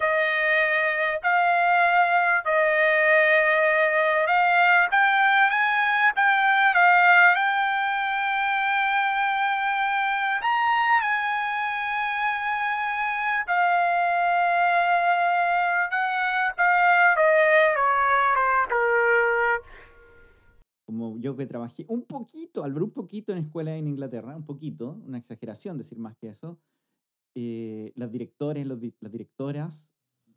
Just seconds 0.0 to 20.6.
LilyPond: \new Staff \with { instrumentName = "trumpet" } { \time 4/4 \tempo 4 = 98 dis''2 f''2 | dis''2. f''4 | g''4 gis''4 g''4 f''4 | g''1~ |
g''4 ais''4 gis''2~ | gis''2 f''2~ | f''2 fis''4 f''4 | dis''4 cis''4 c''8 ais'4. | }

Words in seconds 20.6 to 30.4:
como yo que trabajé un poquito, al ver un poquito en escuela en Inglaterra, un poquito, una exageración decir más que eso, eh, las directores, los di- las directoras